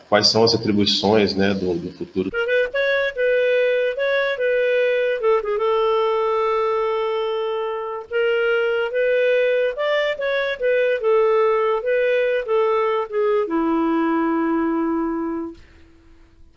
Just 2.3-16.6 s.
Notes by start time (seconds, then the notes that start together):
2.32 A#4
2.47 B4
2.73 C#5
3.15 B4
3.96 C#5
4.38 B4
5.20 A4
5.42 G#4
5.57 A4
8.10 A#4
8.91 B4
9.76 D5
10.18 C#5
10.59 B4
11.00 A4
11.82 B4
12.45 A4
13.09 G#4
13.47 E4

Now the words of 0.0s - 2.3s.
quais são as atribuições, né, do, do futuro